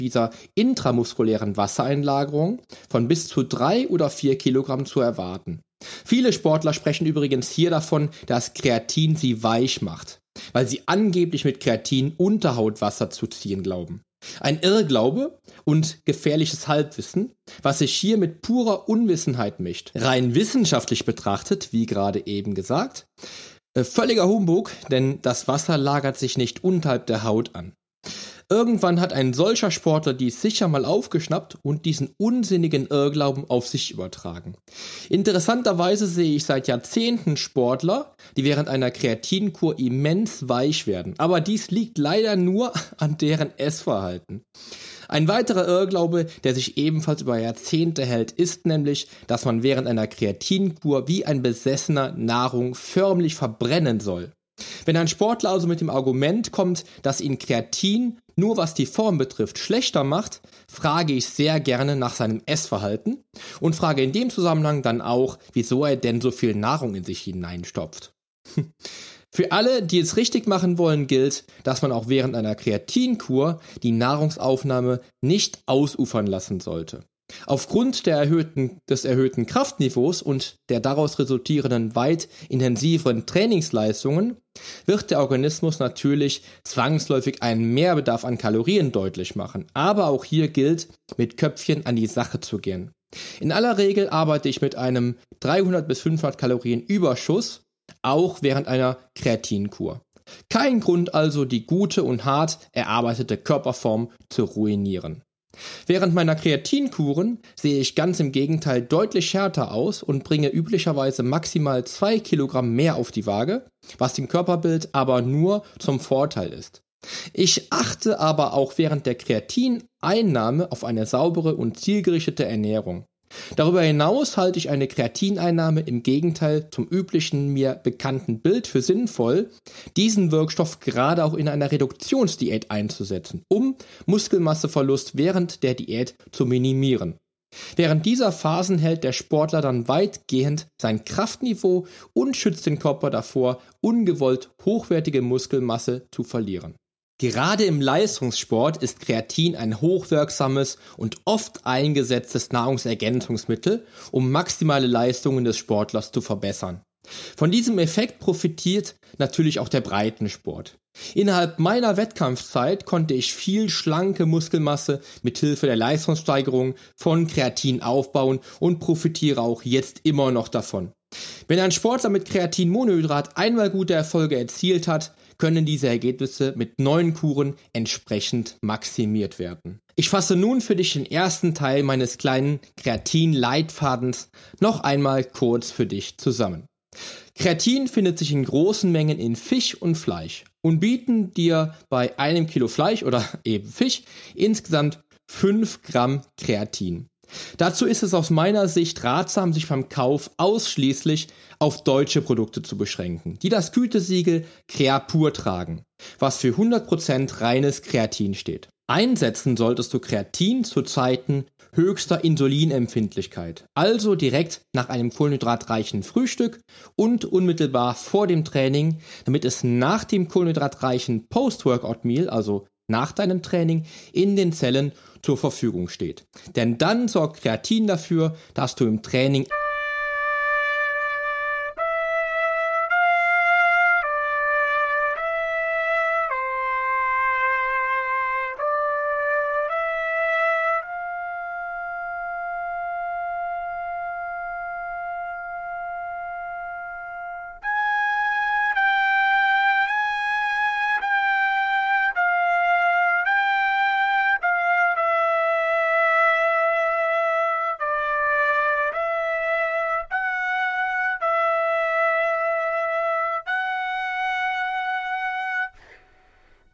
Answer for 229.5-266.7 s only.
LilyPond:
\new Staff \with { instrumentName = "trumpet" } { \time 4/4 \tempo 4 = 53 d''2 e''4 f''4 | d''4 e''4 c''2 | d''4 e''4 f''2~ | f''1 |
gis''4 g''4 gis''4 g''4 | f''4 g''4 f''8 e''4.~ | e''4 d''4 e''4 fis''4 | e''2 fis''2 | }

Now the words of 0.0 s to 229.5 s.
dieser intramuskulären Wassereinlagerung von bis zu drei oder vier Kilogramm zu erwarten. Viele Sportler sprechen übrigens hier davon, dass Kreatin sie weich macht, weil sie angeblich mit Kreatin Unterhautwasser zu ziehen glauben. Ein Irrglaube und gefährliches Halbwissen, was sich hier mit purer Unwissenheit mischt. Rein wissenschaftlich betrachtet, wie gerade eben gesagt, äh, völliger Humbug, denn das Wasser lagert sich nicht unterhalb der Haut an. Irgendwann hat ein solcher Sportler dies sicher mal aufgeschnappt und diesen unsinnigen Irrglauben auf sich übertragen. Interessanterweise sehe ich seit Jahrzehnten Sportler, die während einer Kreatinkur immens weich werden. Aber dies liegt leider nur an deren Essverhalten. Ein weiterer Irrglaube, der sich ebenfalls über Jahrzehnte hält, ist nämlich, dass man während einer Kreatinkur wie ein Besessener Nahrung förmlich verbrennen soll. Wenn ein Sportler also mit dem Argument kommt, dass ihn Kreatin nur was die Form betrifft schlechter macht, frage ich sehr gerne nach seinem Essverhalten und frage in dem Zusammenhang dann auch, wieso er denn so viel Nahrung in sich hineinstopft. Für alle, die es richtig machen wollen, gilt, dass man auch während einer Kreatinkur die Nahrungsaufnahme nicht ausufern lassen sollte. Aufgrund erhöhten, des erhöhten Kraftniveaus und der daraus resultierenden weit intensiveren Trainingsleistungen wird der Organismus natürlich zwangsläufig einen Mehrbedarf an Kalorien deutlich machen. Aber auch hier gilt, mit Köpfchen an die Sache zu gehen. In aller Regel arbeite ich mit einem 300 bis 500 Kalorien Überschuss, auch während einer Kreatinkur. Kein Grund also, die gute und hart erarbeitete Körperform zu ruinieren. Während meiner Kreatinkuren sehe ich ganz im Gegenteil deutlich härter aus und bringe üblicherweise maximal zwei Kilogramm mehr auf die Waage, was dem Körperbild aber nur zum Vorteil ist. Ich achte aber auch während der Kreatineinnahme auf eine saubere und zielgerichtete Ernährung. Darüber hinaus halte ich eine Kreatineinnahme im Gegenteil zum üblichen mir bekannten Bild für sinnvoll, diesen Wirkstoff gerade auch in einer Reduktionsdiät einzusetzen, um Muskelmasseverlust während der Diät zu minimieren. Während dieser Phasen hält der Sportler dann weitgehend sein Kraftniveau und schützt den Körper davor, ungewollt hochwertige Muskelmasse zu verlieren. Gerade im Leistungssport ist Kreatin ein hochwirksames und oft eingesetztes Nahrungsergänzungsmittel, um maximale Leistungen des Sportlers zu verbessern. Von diesem Effekt profitiert natürlich auch der Breitensport. Innerhalb meiner Wettkampfzeit konnte ich viel schlanke Muskelmasse mit Hilfe der Leistungssteigerung von Kreatin aufbauen und profitiere auch jetzt immer noch davon. Wenn ein Sportler mit Kreatinmonohydrat einmal gute Erfolge erzielt hat, können diese Ergebnisse mit neuen Kuren entsprechend maximiert werden. Ich fasse nun für dich den ersten Teil meines kleinen Kreatin-Leitfadens noch einmal kurz für dich zusammen. Kreatin findet sich in großen Mengen in Fisch und Fleisch und bieten dir bei einem Kilo Fleisch oder eben Fisch insgesamt 5 Gramm Kreatin. Dazu ist es aus meiner Sicht ratsam, sich beim Kauf ausschließlich auf deutsche Produkte zu beschränken, die das Gütesiegel Creapur tragen, was für 100% reines Kreatin steht. Einsetzen solltest du Kreatin zu Zeiten höchster Insulinempfindlichkeit, also direkt nach einem kohlenhydratreichen Frühstück und unmittelbar vor dem Training, damit es nach dem kohlenhydratreichen Post-Workout-Meal, also nach deinem Training, in den Zellen zur Verfügung steht. Denn dann sorgt Kreatin dafür, dass du im Training